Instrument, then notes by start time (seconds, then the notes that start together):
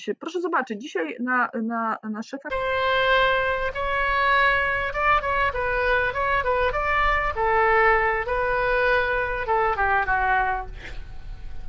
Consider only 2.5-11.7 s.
oboe
2.50 C5
3.74 C#5
4.93 D5
5.21 C#5
5.53 B4
6.13 C#5
6.44 B4
6.72 D5
7.35 A4
8.26 B4
9.46 A4
9.76 G4
10.06 F#4